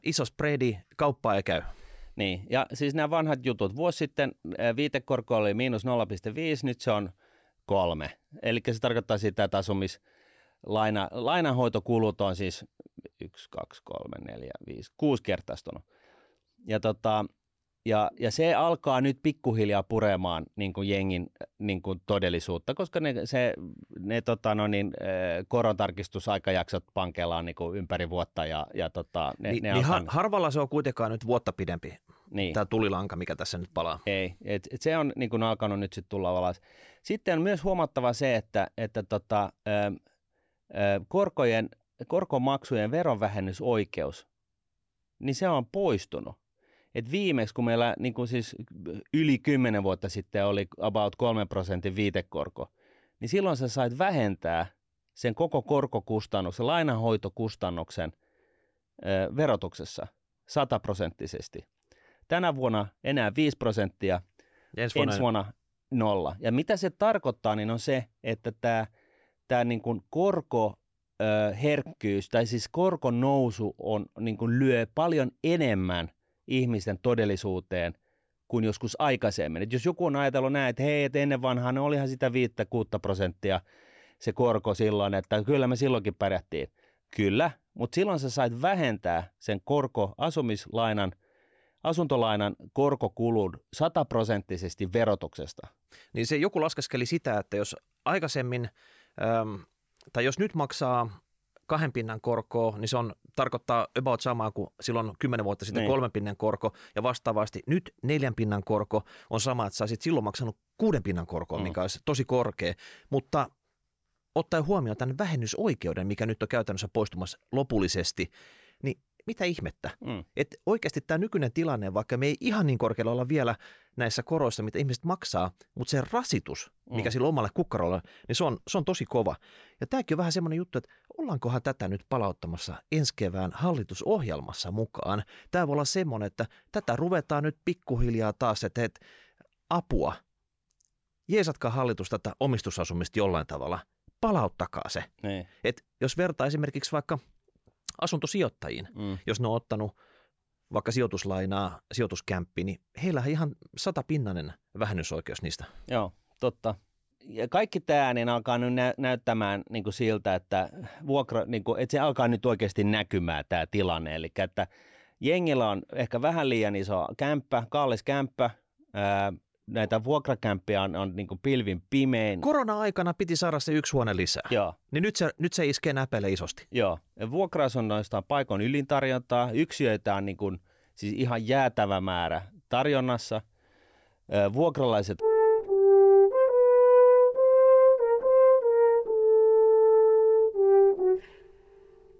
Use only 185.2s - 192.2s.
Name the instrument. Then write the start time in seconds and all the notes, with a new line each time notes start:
horn
185.20 A4
185.67 G4
186.31 C5
186.48 B4
187.35 C5
187.99 A#4
188.21 C5
188.62 A#4
189.05 A4
190.53 G4
190.98 F#4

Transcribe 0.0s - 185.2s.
iso spreadi, kauppaa ei käy. Niin, ja siis nämä vanhat jutut. Vuosi sitten viitekorko oli miinus 0,5, nyt se on kolme. Eli se tarkoittaa sitä, että asumislaina, lainanhoitokulut on siis 1, 2, 3, 4, 5, 6 kertaistunut. Ja, tota, ja, ja se alkaa nyt pikkuhiljaa puremaan niin kuin jengin niin kuin todellisuutta, koska ne, se, ne tota, no niin, korontarkistusaikajaksot pankeilla on niin kuin ympäri vuotta ja, ja tota, ne, Ni, ne niin alkaa, har, harvalla se on kuitenkaan nyt vuotta pidempi, niin. tämä tulilanka, mikä tässä nyt palaa. Ei, et, et se on niin kuin alkanut nyt sitten tulla alas. Sitten on myös huomattava se, että, että tota, ö, ö, korkojen, korkomaksujen veronvähennysoikeus, niin se on poistunut. Et viimeksi, kun meillä niin kuin siis yli 10 vuotta sitten oli about 3 prosentin viitekorko, niin silloin sä sait vähentää sen koko korkokustannuksen, lainanhoitokustannuksen ö, verotuksessa sataprosenttisesti. Tänä vuonna enää 5 prosenttia, Ensi vuonna, ensi vuonna nolla. Ja mitä se tarkoittaa, niin on se, että tämä, tämä niin kuin korkoherkkyys, tai siis korkon nousu on, niin kuin lyö paljon enemmän ihmisten todellisuuteen kuin joskus aikaisemmin. Et jos joku on ajatellut näin, että hei, että ennen vanhaa ne olihan sitä 5-6 prosenttia se korko silloin, että kyllä me silloinkin pärjättiin. Kyllä, mutta silloin sä sait vähentää sen korko asumislainan, asuntolainan korkokulun sataprosenttisesti verotuksesta. niin se joku laskeskeli sitä, että jos aikaisemmin, äm, tai jos nyt maksaa kahden pinnan korkoa, niin se on, tarkoittaa about samaa kuin silloin kymmenen vuotta sitten Niin. kolmen pinnan korko, ja vastaavasti nyt neljän pinnan korko on sama, että sä olisit silloin maksanut kuuden pinnan korkoa, Mm. mikä olisi tosi korkea, mutta ottaen huomioon tämän vähennysoikeuden, mikä nyt on käytännössä poistumassa lopullisesti, niin mitä ihmettä? Mm. Että oikeasti tämä nykyinen tilanne, vaikka me ei ihan niin korkealla olla vielä näissä koroissa, mitä ihmiset maksaa, mutta se rasitus, mikä Mm. sillä omalle kukkarolla, niin se on, se on tosi kova. Ja tämäkin on vähän semmoinen juttu, että ollaankohan tätä nyt palauttamassa ensi kevään hallitusohjelmassa mukaan. Tämä voi olla semmoinen, että tätä ruvetaan nyt pikkuhiljaa taas, että et, apua, jeesatkaa hallitus tätä omistusasumista jollain tavalla, palauttakaa se. Niin. Et jos vertaa esimerkiksi vaikka asuntosijoittajiin, Mm. jos ne on ottanut vaikka sijoituslainaa, sijoituskämppi, niin heillähän ihan satapinnainen vähennysoikeus niistä. Joo, totta. Ja kaikki tämä niin alkaa nyt nä- näyttämään niin kuin siltä, että, vuokra, niin kuin, että se alkaa nyt oikeasti näkymään tämä tilanne. Eli että jengillä on ehkä vähän liian iso kämppä, kallis kämppä, ää, näitä vuokrakämppiä on, on niin pilvin pimein. Korona-aikana piti saada se yksi huone lisää. Joo, Niin nyt se, nyt se iskee näpeille isosti. joo. Ja Vuokra-asunnoista on paikon ylintarjontaa, yksiöitä on niin kuin, siis ihan jäätävä määrä tarjonnassa. Vuokralaiset